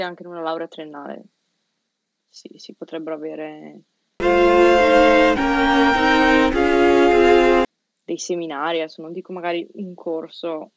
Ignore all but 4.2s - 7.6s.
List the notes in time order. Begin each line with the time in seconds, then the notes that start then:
4.20 A3 F4 C5 F5
4.80 D#4
5.35 A#3 C#4 A#4 G5
5.94 C4 D#4
6.52 C#4 F4 G#4 F5
7.11 C4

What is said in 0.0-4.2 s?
anche in una laurea triennale si, si potrebbero avere